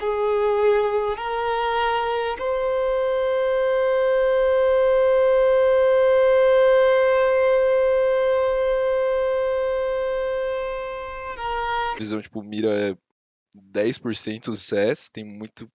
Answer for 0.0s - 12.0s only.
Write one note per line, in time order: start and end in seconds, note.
0.00 1.17 G#4
1.17 2.37 A#4
2.39 11.36 C5
11.36 11.96 A#4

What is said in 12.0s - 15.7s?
visão, tipo, mira é 10% do CS, tem muito,